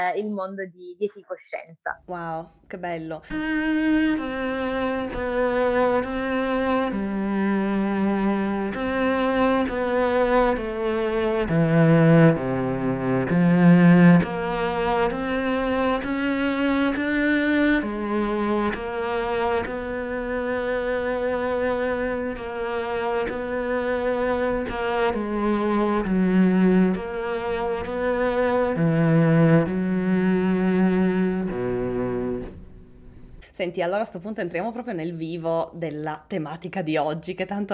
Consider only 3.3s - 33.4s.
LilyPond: \new Staff \with { instrumentName = "cello" } { \time 4/4 \tempo 4 = 66 dis'4 c'4 b4 c'4 | g2 c'4 b4 | a4 e4 c4 f4 | ais4 c'4 cis'4 d'4 |
gis4 ais4 b2~ | b4 ais4 b4. ais8 | gis4 fis4 ais4 b4 | e4 fis2 b,4 | }